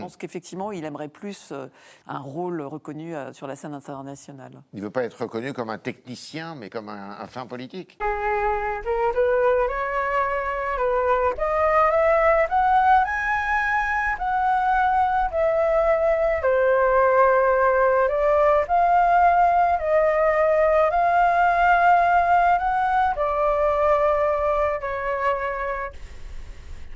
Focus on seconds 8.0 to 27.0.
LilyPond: \new Staff \with { instrumentName = "flute" } { \time 4/4 \tempo 4 = 107 gis'4. ais'8 b'4 cis''4~ | cis''4 b'4 dis''4 e''4 | fis''4 gis''2 fis''4~ | fis''4 e''2 c''4~ |
c''2 d''4 f''4~ | f''4 dis''2 f''4~ | f''2 fis''4 d''4~ | d''2 cis''2 | }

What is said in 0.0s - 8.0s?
pense qu'effectivement, il aimerait plus euh, un rôle reconnu euh, sur la scène internationale. Il ne veut pas être reconnu comme un technicien, mais comme un, un fin politique?